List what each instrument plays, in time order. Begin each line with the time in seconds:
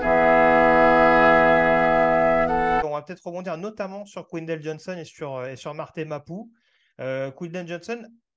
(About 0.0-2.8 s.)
0.00 bassoon E3, clarinet B3, oboe G#4, flute E5
2.47 oboe A4, flute F#5